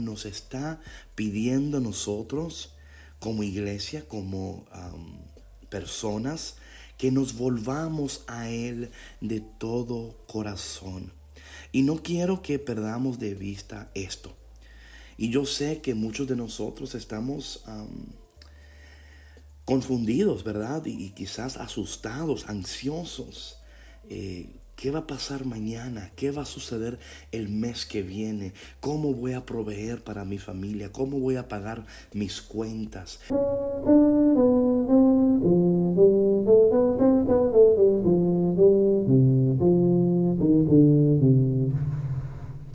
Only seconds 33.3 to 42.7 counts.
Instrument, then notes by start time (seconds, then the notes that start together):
tuba
33.30 C#4
33.85 D4
34.35 B3
34.88 C4
35.43 F3
35.96 G3
36.46 A3
36.71 B3
36.98 C4
37.28 B3
37.52 A3
37.76 G3
38.04 F3
38.56 G3
39.07 C3
39.59 F3
40.39 D#3
40.68 D3
41.19 C3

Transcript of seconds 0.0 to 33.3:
nos está pidiendo nosotros como iglesia, como personas, que nos volvamos a Él de todo corazón. Y no quiero que perdamos de vista esto. Y yo sé que muchos de nosotros estamos confundidos, ¿verdad? Y, quizás asustados, ansiosos. Eh, ¿Qué va a pasar mañana? ¿Qué va a suceder el mes que viene? ¿Cómo voy a proveer para mi familia? ¿Cómo voy a pagar mis cuentas?